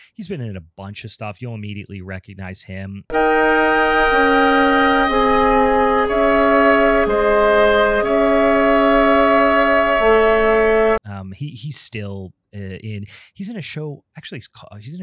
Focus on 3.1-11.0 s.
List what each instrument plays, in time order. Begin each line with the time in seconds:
3.10 bassoon D#4, clarinet A#4, oboe D#5, flute G5
4.11 bassoon C#4
5.08 bassoon C4, clarinet G#4, flute G#5
6.07 bassoon C#4, oboe C#5, flute E5
7.06 bassoon G#3, oboe C5, flute D#5
8.02 bassoon C#4, oboe C#5, flute E5
9.99 bassoon A3, clarinet A4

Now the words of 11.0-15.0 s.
Um, he he's still uh, in he's in a show actually he's, called, he's in